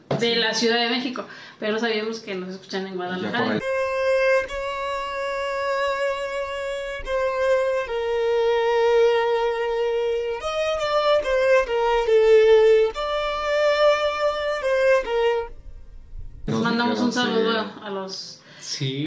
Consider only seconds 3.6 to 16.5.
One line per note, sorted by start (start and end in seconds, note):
3.60 4.45 C5
4.48 7.02 C#5
7.05 7.87 C5
7.87 10.40 A#4
10.40 10.79 D#5
10.79 11.21 D5
11.24 11.66 C5
11.66 12.06 A#4
12.06 12.91 A4
12.94 14.62 D5
14.62 15.04 C5
15.05 15.47 A#4